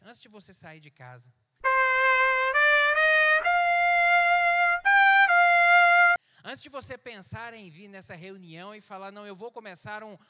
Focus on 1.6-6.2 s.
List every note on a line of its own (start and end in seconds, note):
1.64 2.53 C5
2.53 2.94 D5
2.94 3.40 D#5
3.43 4.81 F5
4.84 5.28 G5
5.28 6.16 F5